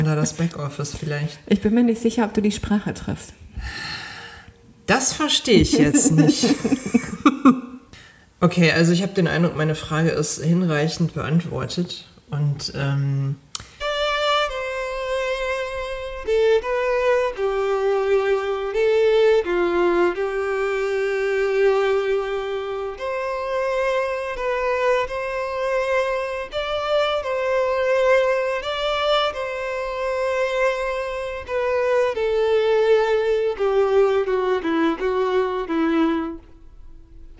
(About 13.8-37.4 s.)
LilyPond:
\new Staff \with { instrumentName = "violin" } { \time 4/4 \tempo 4 = 85 d''4 c''2~ c''8 a'8 | b'4 g'2 a'4 | f'4 g'2.~ | g'4 c''2 b'4 |
c''2 d''4 c''4~ | c''4 d''4 c''2~ | c''4 b'4 a'2 | g'4 fis'8 e'8 fis'4 e'4 | }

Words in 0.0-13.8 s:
da das Backoffice vielleicht. Ich bin mir nicht sicher, ob du die Sprache triffst. Das verstehe ich jetzt nicht. okay, also ich habe den Eindruck, meine Frage ist hinreichend beantwortet. Und ähm,